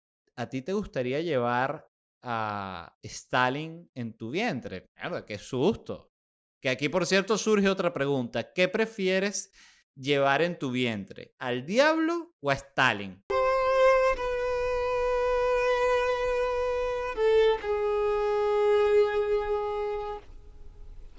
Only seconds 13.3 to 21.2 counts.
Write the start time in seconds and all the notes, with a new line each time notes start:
13.30 C5
14.16 B4
17.15 A4
17.61 G#4